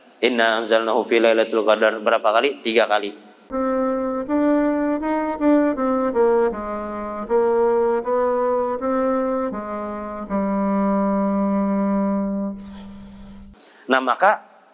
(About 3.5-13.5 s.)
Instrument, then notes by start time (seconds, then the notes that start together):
bassoon
3.50 C4
4.27 D4
5.00 D#4
5.39 D4
5.75 C4
6.13 A#3
6.51 G#3
7.28 A#3
8.03 B3
8.79 C4
9.51 G#3
10.29 G3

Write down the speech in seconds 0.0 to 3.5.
Inna anzalnahu fi lailatul qadar berapa kali? Tiga kali.